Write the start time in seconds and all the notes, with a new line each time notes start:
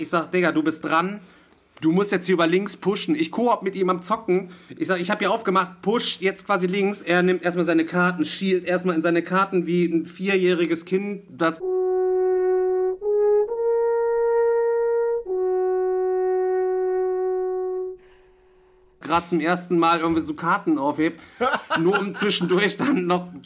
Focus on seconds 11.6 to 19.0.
11.60 F#4
13.01 G#4
13.48 A#4
15.25 F#4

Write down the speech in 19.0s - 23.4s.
gerade zum ersten Mal irgendwie so Karten aufhebt. nur um zwischendurch dann noch